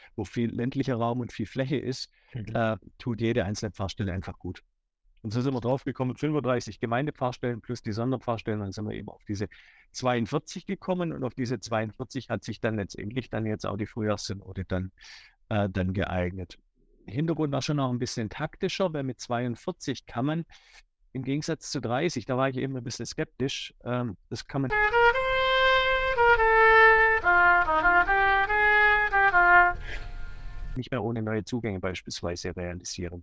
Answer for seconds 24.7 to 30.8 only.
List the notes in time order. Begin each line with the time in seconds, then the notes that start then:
24.70 G#4
24.91 A#4
25.13 C5
26.16 A#4
26.37 A4
27.22 F4
27.65 D#4
27.82 F4
28.06 G4
28.47 G#4
29.11 G4
29.31 F4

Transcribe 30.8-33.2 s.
nicht mehr ohne neue Zugänge beispielsweise realisieren.